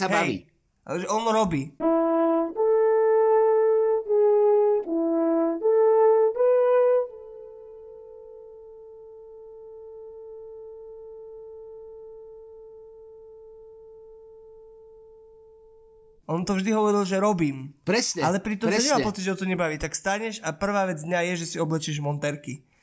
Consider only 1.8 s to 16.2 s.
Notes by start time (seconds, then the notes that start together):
1.80 E4
2.55 A4
4.06 G#4
4.86 E4
5.61 A4
6.35 B4
7.09 A4